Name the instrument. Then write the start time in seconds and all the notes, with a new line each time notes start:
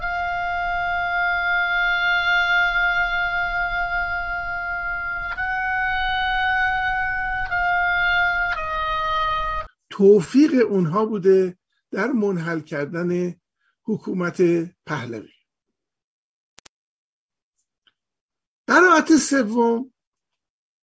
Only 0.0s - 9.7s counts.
oboe
0.00 F5
5.36 F#5
7.50 F5
8.56 D#5